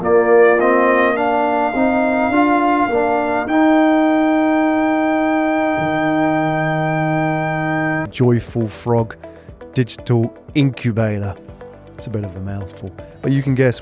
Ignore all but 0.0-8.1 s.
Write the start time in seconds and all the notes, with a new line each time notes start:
0.00 A#3 F4 D5
0.60 C4 D#5
1.14 D4 A#4 F5
1.74 C4 D#4
2.28 D4 F4
2.88 A#3 D4
3.45 D#4 G5
5.77 D#3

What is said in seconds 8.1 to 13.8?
Joyful Frog Digital Incubator. It's a bit of a mouthful, but you can guess